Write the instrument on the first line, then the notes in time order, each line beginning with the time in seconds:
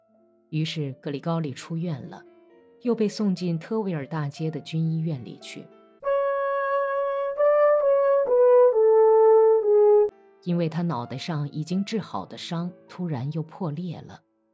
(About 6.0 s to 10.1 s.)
horn
6.02 C#5
7.36 D5
7.80 C#5
8.27 B4
8.72 A4
9.62 G#4